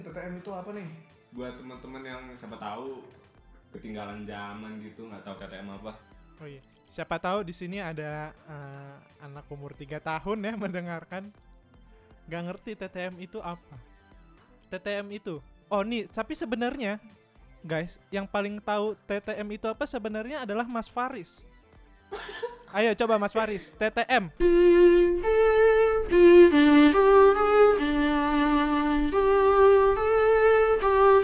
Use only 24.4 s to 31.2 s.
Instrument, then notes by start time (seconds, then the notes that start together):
viola
24.40 F4
25.23 A4
26.11 F4
26.51 D4
26.93 G4
27.35 G#4
27.78 D4
29.12 G4
29.96 A4
30.81 G4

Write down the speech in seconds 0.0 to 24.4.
TTM itu apa nih? Buat teman-teman yang siapa tahu ketinggalan zaman gitu, nggak tahu TTM apa. Oh iya. Siapa tahu di sini ada eh, anak umur 3 tahun ya mendengarkan nggak ngerti TTM itu apa. TTM itu. Oh nih, tapi sebenarnya guys, yang paling tahu TTM itu apa sebenarnya adalah Mas Faris. Ayo coba Mas Faris, TTM,